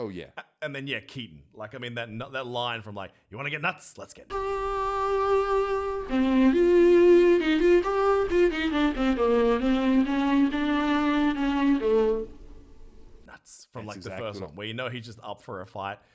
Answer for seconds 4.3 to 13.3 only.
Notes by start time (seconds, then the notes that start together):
4.30 G4
6.09 C4
6.53 F4
7.40 D#4
7.59 F4
7.83 G4
8.30 F4
8.51 D#4
8.71 D4
8.96 C4
9.16 A#3
9.60 C4
10.05 C#4
10.51 D4
11.35 C#4
11.80 A3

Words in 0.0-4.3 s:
Oh yeah, And then yeah, Keaton. Like I mean that that line from like you want to get nuts, let's get